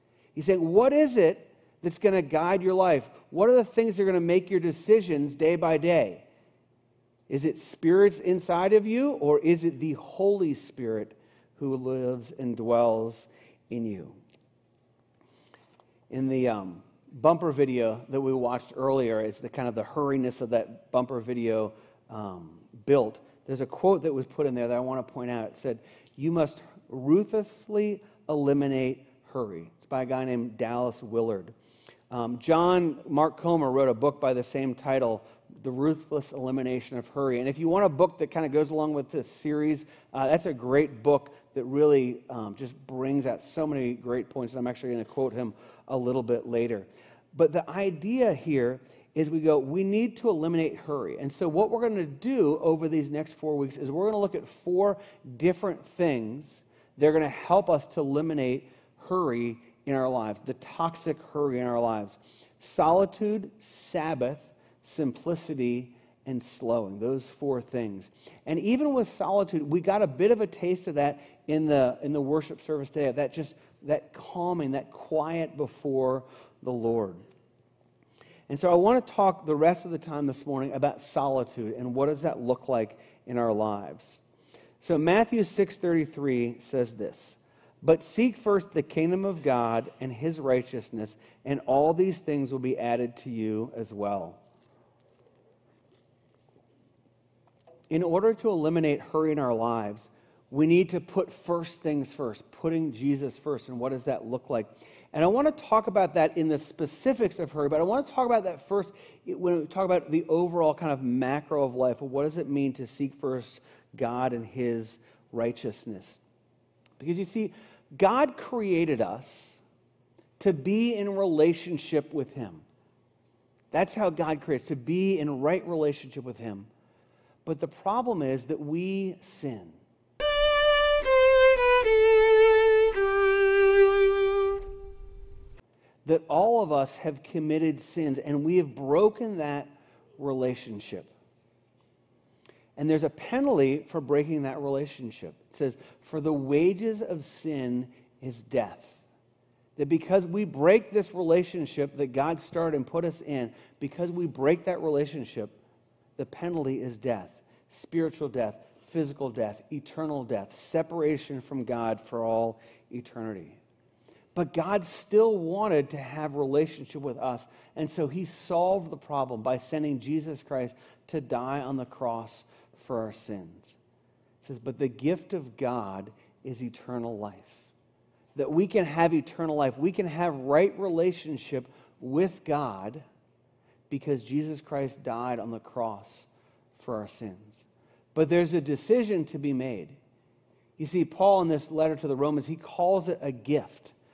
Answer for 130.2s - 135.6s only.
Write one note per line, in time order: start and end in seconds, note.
130.20 131.02 D5
131.04 131.56 C5
131.56 131.83 B4
131.83 132.92 A4
132.94 134.58 G4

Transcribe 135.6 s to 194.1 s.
that all of us have committed sins and we have broken that relationship. And there's a penalty for breaking that relationship. It says, For the wages of sin is death. That because we break this relationship that God started and put us in, because we break that relationship, the penalty is death spiritual death, physical death, eternal death, separation from God for all eternity. But God still wanted to have relationship with us. And so he solved the problem by sending Jesus Christ to die on the cross for our sins. It says, But the gift of God is eternal life. That we can have eternal life. We can have right relationship with God because Jesus Christ died on the cross for our sins. But there's a decision to be made. You see, Paul in this letter to the Romans, he calls it a gift.